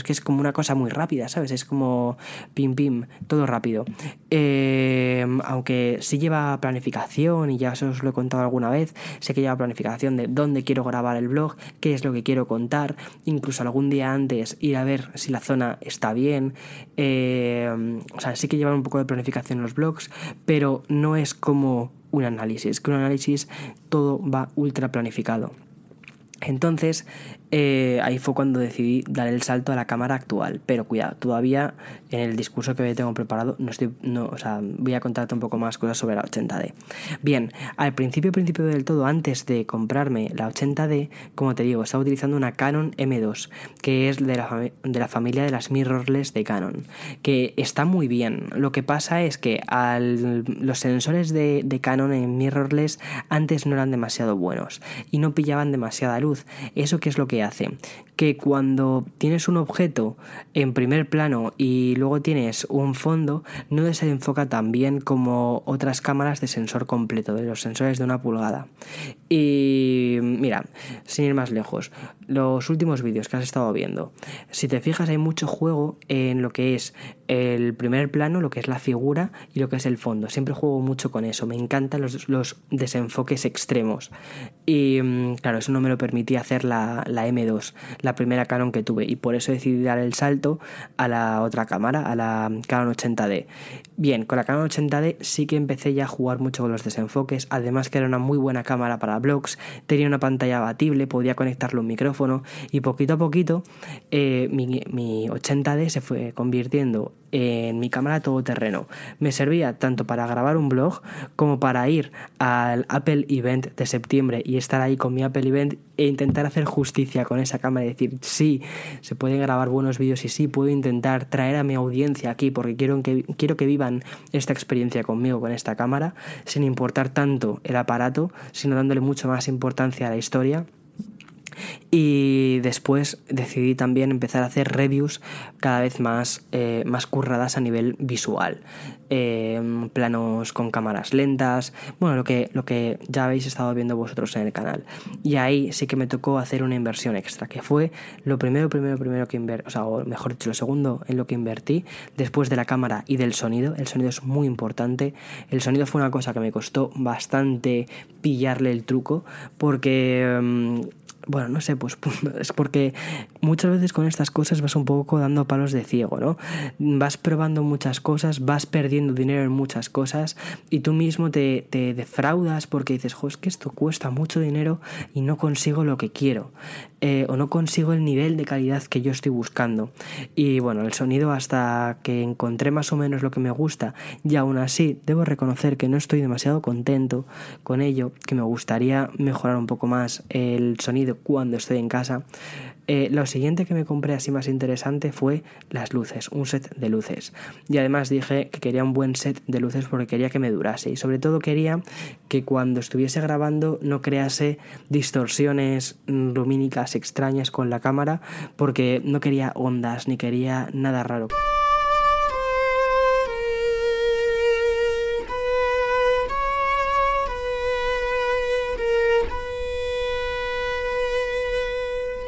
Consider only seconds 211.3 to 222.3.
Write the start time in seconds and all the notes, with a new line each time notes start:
211.30 D5
212.30 C5
213.25 A#4
215.28 B4
216.28 C#5
217.27 B4
218.77 A#4
219.29 B4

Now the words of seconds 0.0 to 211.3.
Es que es como una cosa muy rápida, ¿sabes? Es como pim pim, todo rápido. Eh, aunque sí lleva planificación y ya os lo he contado alguna vez, sé que lleva planificación de dónde quiero grabar el blog, qué es lo que quiero contar, incluso algún día antes ir a ver si la zona está bien. Eh, o sea, sí que llevan un poco de planificación en los blogs, pero no es como un análisis, que un análisis todo va ultra planificado. Entonces, eh, ahí fue cuando decidí dar el salto a la cámara actual. Pero cuidado, todavía en el discurso que tengo preparado, no estoy, no, o sea, voy a contarte un poco más cosas sobre la 80D. Bien, al principio, principio del todo, antes de comprarme la 80D, como te digo, estaba utilizando una Canon M2, que es de la, de la familia de las mirrorless de Canon, que está muy bien. Lo que pasa es que al, los sensores de, de Canon en mirrorless antes no eran demasiado buenos y no pillaban demasiada luz. ¿Eso qué es lo que hace? Que cuando tienes un objeto en primer plano y luego tienes un fondo, no se enfoca tan bien como otras cámaras de sensor completo, de los sensores de una pulgada. Y mira, sin ir más lejos, los últimos vídeos que has estado viendo, si te fijas hay mucho juego en lo que es el primer plano, lo que es la figura y lo que es el fondo. Siempre juego mucho con eso, me encantan los, los desenfoques extremos. Y mm, claro, eso no me lo permitía hacer la, la M2, la primera Canon que tuve, y por eso decidí dar el salto a la otra cámara, a la Canon 80D. Bien, con la Canon 80D sí que empecé ya a jugar mucho con los desenfoques, además que era una muy buena cámara para vlogs, tenía una pantalla abatible, podía conectarle un micrófono y poquito a poquito eh, mi, mi 80D se fue convirtiendo en mi cámara todoterreno. Me servía tanto para grabar un blog como para ir al Apple Event de septiembre y estar ahí con mi Apple Event e intentar hacer justicia con esa cámara y decir, sí, se pueden grabar buenos vídeos y sí, puedo intentar traer a mi audiencia aquí porque quiero que, quiero que vivan esta experiencia conmigo con esta cámara, sin importar tanto el aparato, sino dándole mucho más importancia a la historia y después decidí también empezar a hacer reviews cada vez más, eh, más curradas a nivel visual. Eh, planos con cámaras lentas, bueno, lo que, lo que ya habéis estado viendo vosotros en el canal. Y ahí sí que me tocó hacer una inversión extra, que fue lo primero, primero, primero que invertí, o sea, o mejor dicho, lo segundo en lo que invertí, después de la cámara y del sonido. El sonido es muy importante. El sonido fue una cosa que me costó bastante pillarle el truco, porque... Mm, bueno, no sé, pues es porque muchas veces con estas cosas vas un poco dando palos de ciego, ¿no? Vas probando muchas cosas, vas perdiendo dinero en muchas cosas y tú mismo te, defraudas porque dices, jo, es que esto cuesta mucho dinero y no consigo lo que quiero. Eh, o no consigo el nivel de calidad que yo estoy buscando. Y bueno, el sonido hasta que encontré más o menos lo que me gusta y aún así debo reconocer que no estoy demasiado contento con ello, que me gustaría mejorar un poco más el sonido cuando estoy en casa. Eh, lo siguiente que me compré así más interesante fue las luces, un set de luces. Y además dije que quería un buen set de luces porque quería que me durase. Y sobre todo quería que cuando estuviese grabando no crease distorsiones lumínicas extrañas con la cámara porque no quería ondas ni quería nada raro.